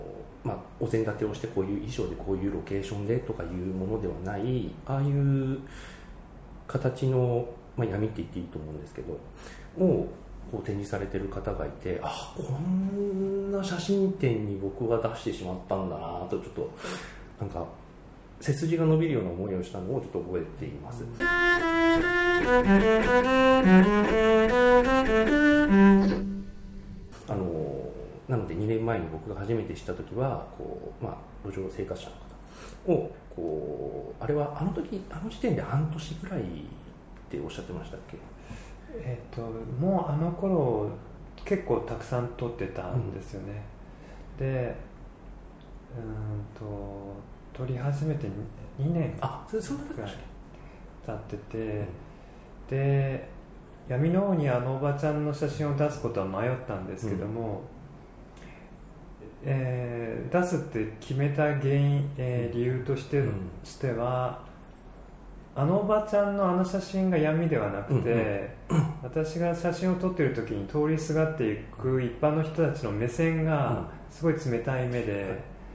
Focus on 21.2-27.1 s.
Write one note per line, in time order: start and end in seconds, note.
21.20 21.60 F4
21.60 22.01 E4
22.01 22.42 F4
22.44 22.64 B3
22.65 22.80 G3
22.80 23.01 A3
23.06 23.24 B3
23.24 23.64 C4
23.64 23.83 F#3
23.83 24.04 G#3
24.10 24.49 A3
24.49 24.85 B3
24.85 25.05 C4
25.06 25.27 A3
25.29 25.68 D4
25.68 26.09 G3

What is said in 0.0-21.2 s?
まあ、お膳立てをしてこういう衣装でこういうロケーションでとかいうものではないああいう形の、まあ、闇って言っていいと思うんですけどをこう展示されてる方がいてあこんな写真展に僕は出してしまったんだなとちょっとなんか背筋が伸びるような思いをしたのをちょっと覚えています、